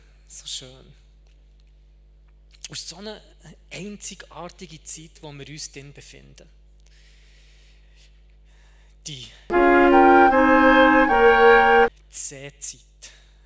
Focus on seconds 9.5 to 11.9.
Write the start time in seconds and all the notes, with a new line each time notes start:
9.50 C#4 F4 G#4 F5
9.91 A#4 G5
10.29 C4 D#4 C5 G#5
11.08 A#3 A#4 C#5 G5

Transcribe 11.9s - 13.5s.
C-Zeit.